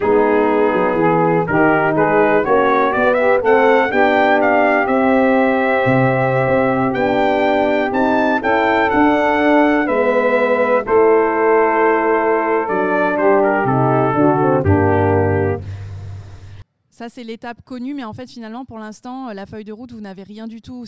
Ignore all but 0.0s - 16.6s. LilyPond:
<<
  \new Staff \with { instrumentName = "trumpet" } { \time 4/4 \tempo 4 = 123 gis'2. ais'4 | b'4 cis''4 d''8 e''8 fis''4 | g''4 f''4 e''2~ | e''2~ e''16 g''4.~ g''16~ |
g''16 a''4 g''4 fis''4.~ fis''16~ | fis''16 e''2 c''4.~ c''16~ | c''2 d''4 c''8 ais'8 | a'2 g'2 | }
  \new Staff \with { instrumentName = "saxophone" } { \time 4/4 dis'2 gis'4 g'4 | gis'4 fis'4. g'8 a'4 | g'1~ | g'1~ |
g'4~ g'16 a'2~ a'8.~ | a'16 b'2 a'4.~ a'16~ | a'2. g'4~ | g'4 fis'4 d'2 | }
  \new Staff \with { instrumentName = "horn" } { \time 4/4 b2. dis'4~ | dis'4 cis'4 b4 c'4 | d'2 c'2~ | c'2~ c'16 d'4.~ d'16~ |
d'16 dis'4 e'4 d'4.~ d'16~ | d'16 b2 e'4.~ e'16~ | e'2 d'2 | dis'4 d'8 c'8 ais2 | }
  \new Staff \with { instrumentName = "tuba" } { \time 4/4 gis4. fis8 e4 dis4 | gis4 ais4 b4 a4 | b2 c'2 | c4~ c16 c'4 b4.~ b16~ |
b16 c'4 cis'4 d'4.~ d'16~ | d'16 gis2 a4.~ a16~ | a2 fis4 g4 | c4 d4 g,2 | }
>>